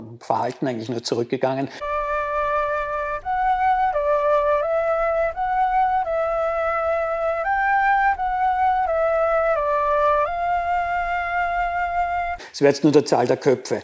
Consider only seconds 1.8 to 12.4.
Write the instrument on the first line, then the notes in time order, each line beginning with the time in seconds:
flute
1.80 D5
3.22 F#5
3.93 D5
4.61 E5
5.34 F#5
6.04 E5
7.44 G5
8.16 F#5
8.86 E5
9.55 D5
10.25 F5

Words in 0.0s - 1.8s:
verhalten eigentlich nur zurückgegangen.